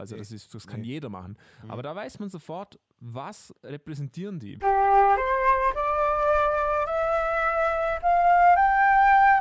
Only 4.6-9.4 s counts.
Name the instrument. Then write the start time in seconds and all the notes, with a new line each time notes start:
flute
4.62 G4
5.16 C5
5.74 D5
6.85 E5
8.02 F5
8.55 G5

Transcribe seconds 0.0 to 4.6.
Also das, ist, das kann Nee. jeder machen. Aber da weiß man sofort, was repräsentieren die?